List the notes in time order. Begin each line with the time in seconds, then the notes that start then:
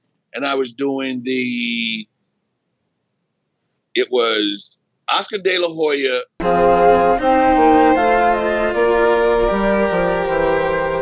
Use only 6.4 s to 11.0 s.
6.40 F3 C4 G#4 F5
7.18 C4 D#4 C5 G5
7.55 A#3
7.95 A3 F4 F5
8.33 D#5
8.72 A#3 A#4 D5
9.48 G3 G4
9.90 F3
10.26 E3 C5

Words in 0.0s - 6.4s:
and I was doing the, it was Oscar De La Hoya